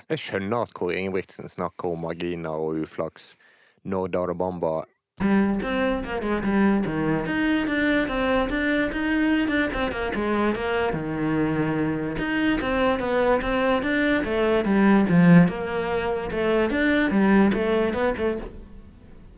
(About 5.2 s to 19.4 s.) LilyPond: \new Staff \with { instrumentName = "cello" } { \time 4/4 \tempo 4 = 146 g4 c'4 ais8 gis8 g4 | dis4 dis'4 d'4 c'4 | d'4 dis'4. d'8 c'8 ais8 | gis4 ais4 dis2~ |
dis4 dis'4 c'4 b4 | c'4 d'4 a4 g4 | f4 ais2 a4 | d'4 g4 a4 b8 a8 | }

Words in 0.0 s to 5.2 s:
Jeg skjønner at Kåre Ingebrigtsen snakker om marginer og uflaks når Darabamba